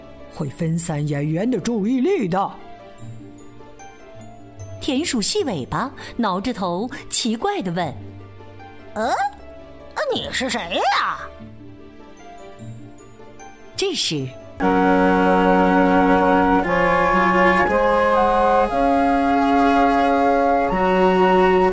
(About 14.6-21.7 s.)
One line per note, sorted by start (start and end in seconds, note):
14.60 16.64 F#3
14.60 16.63 C#4
14.60 16.63 A#4
14.60 16.64 F#5
16.63 17.12 F3
16.63 17.65 F4
16.63 17.67 C#5
16.63 18.14 G#5
17.12 17.63 F#3
17.67 18.70 G#3
17.67 20.72 G#4
17.67 18.68 C5
18.14 18.65 F#5
18.68 20.71 C#4
18.68 21.72 C#5
18.68 20.68 F5
20.68 21.72 F#3
20.68 21.72 F#4
20.68 21.70 A#5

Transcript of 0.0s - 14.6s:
会分散演员的注意力的。田鼠细尾巴挠着头，奇怪的问：“嗯，你是谁呀？”这时，